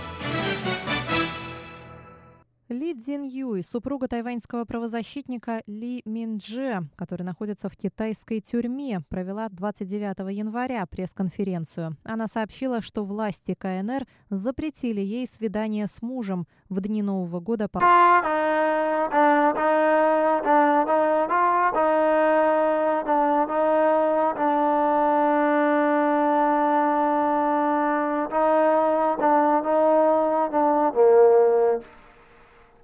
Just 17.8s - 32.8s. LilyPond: \new Staff \with { instrumentName = "trombone" } { \time 4/4 \tempo 4 = 137 f'4 dis'2 d'4 | dis'2 d'4 dis'4 | f'4 dis'2. | d'4 dis'2 d'4~ |
d'1~ | d'1 | dis'2 d'4 dis'4~ | dis'4 d'4 ais2 | }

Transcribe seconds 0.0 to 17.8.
Ли Цзин Юй, супруга тайваньского правозащитника Ли Миндже, который находится в китайской тюрьме, провела 29 января пресс-конференцию. Она сообщила, что власти КНР запретили ей свидание с мужем в дни Нового года по